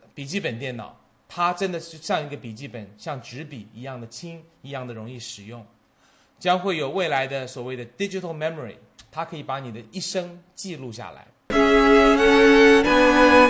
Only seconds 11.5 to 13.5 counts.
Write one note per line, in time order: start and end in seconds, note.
11.50 12.83 C#4
11.50 12.82 C#4
11.50 12.18 G#4
11.50 12.17 E5
12.17 12.84 A4
12.17 12.83 F#5
12.82 13.50 B3
12.82 13.49 D4
12.82 13.50 B4
12.82 13.50 G#5